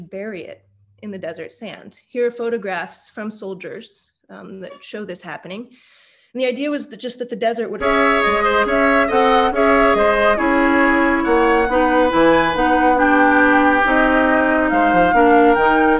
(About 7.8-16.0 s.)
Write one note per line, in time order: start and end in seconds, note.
7.80 8.20 C#4
7.80 9.09 G#4
7.80 8.44 C#5
7.80 8.22 E5
8.22 8.65 G#3
8.22 8.65 D#5
8.44 8.65 C5
8.65 9.08 C#4
8.65 9.07 C#5
8.65 9.10 E5
9.07 9.51 C4
9.07 9.52 A4
9.07 9.50 D#5
9.07 9.53 F#5
9.51 9.94 C#4
9.51 10.36 G#4
9.51 9.97 C#5
9.51 9.95 E5
9.94 10.38 G#3
9.94 10.37 C5
9.94 10.37 D#5
10.36 11.25 C#4
10.36 11.65 E4
10.36 11.23 G#4
10.36 11.24 C#5
11.23 11.68 A#3
11.23 11.66 C#5
11.23 12.10 F#5
11.68 12.11 B3
11.68 12.09 D#4
11.68 12.97 B4
12.09 12.54 E3
12.09 12.52 E4
12.09 12.55 G#5
12.53 13.84 B3
12.53 12.95 D#4
12.53 12.98 F#5
12.95 13.81 D4
12.95 14.70 G4
12.95 13.84 G5
13.84 14.71 C4
13.84 15.13 D#4
13.84 14.69 D#5
14.69 14.93 G#3
14.69 15.15 C5
14.69 15.54 F5
14.93 15.13 F3
15.13 15.56 A#3
15.13 15.56 D4
15.13 16.00 A#4
15.54 15.99 D#3
15.54 16.00 D#4
15.54 15.97 G5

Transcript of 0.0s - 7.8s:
bury it in the desert sand. Here are photographs from soldiers um, that show this happening. And the idea was that just that the desert would